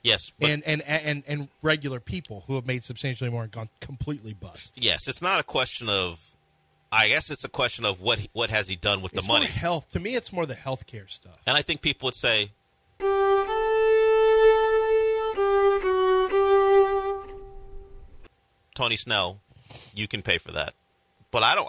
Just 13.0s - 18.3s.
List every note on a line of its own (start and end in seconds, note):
13.00 13.47 G4
13.47 15.34 A4
15.34 15.81 G4
15.83 16.29 F#4
16.30 17.24 G4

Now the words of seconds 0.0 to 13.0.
yes, but- and, and and and regular people who have made substantially more and gone completely bust. yes, it's not a question of. I guess it's a question of what he- what has he done with It's the money. health. To me, it's more the healthcare stuff. And I think people would say,